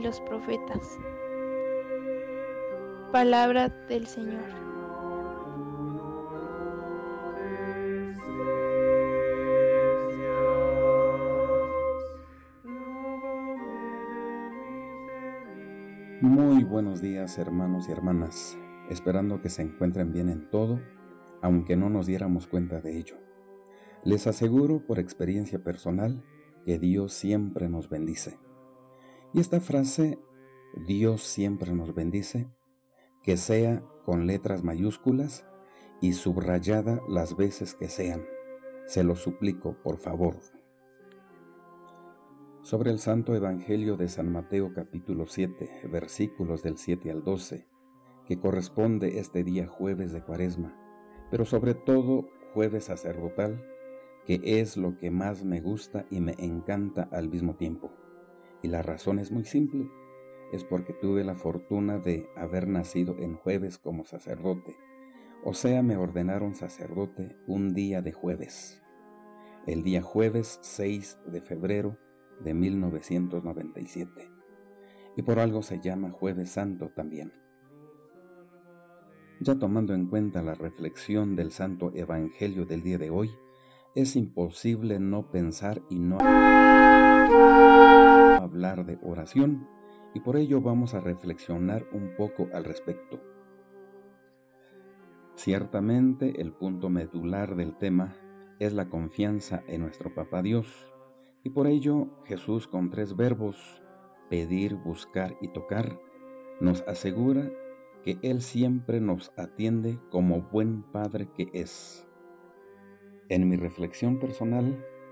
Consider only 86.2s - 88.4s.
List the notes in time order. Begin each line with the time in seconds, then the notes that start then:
86.20 C4 D#4 G#4 G#5
87.27 A#3 C#4 A#4 G5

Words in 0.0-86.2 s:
los profetas. Palabra del Señor. Muy buenos días hermanos y hermanas, esperando que se encuentren bien en todo, aunque no nos diéramos cuenta de ello. Les aseguro por experiencia personal que Dios siempre nos bendice. Y esta frase, Dios siempre nos bendice, que sea con letras mayúsculas y subrayada las veces que sean. Se lo suplico, por favor. Sobre el Santo Evangelio de San Mateo capítulo 7, versículos del 7 al 12, que corresponde este día jueves de Cuaresma, pero sobre todo jueves sacerdotal, que es lo que más me gusta y me encanta al mismo tiempo. Y la razón es muy simple es porque tuve la fortuna de haber nacido en jueves como sacerdote, o sea, me ordenaron sacerdote un día de jueves, el día jueves 6 de febrero de 1997, y por algo se llama jueves santo también. Ya tomando en cuenta la reflexión del Santo Evangelio del día de hoy, es imposible no pensar y no